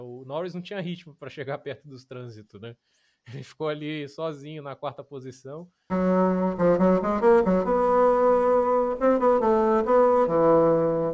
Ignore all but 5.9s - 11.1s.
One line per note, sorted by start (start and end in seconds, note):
5.90 6.55 F#3
6.57 6.78 F3
6.78 7.00 F#3
7.01 7.20 G#3
7.20 7.42 A#3
7.44 7.64 F#3
7.64 8.95 B3
9.00 9.19 C4
9.19 9.40 B3
9.40 9.83 A3
9.85 10.27 B3
10.27 11.14 E3